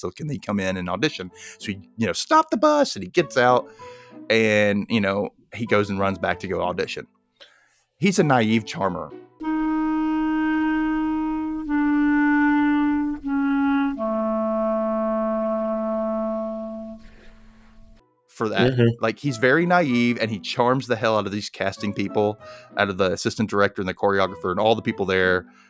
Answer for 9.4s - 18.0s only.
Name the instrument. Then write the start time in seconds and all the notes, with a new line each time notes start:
clarinet
9.40 D#4
11.65 D4
13.23 C#4
13.95 A3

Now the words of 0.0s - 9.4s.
So can they come in and audition? So he, you know, stop the bus, and he gets out, and you know, he goes and runs back to go audition. He's a naive charmer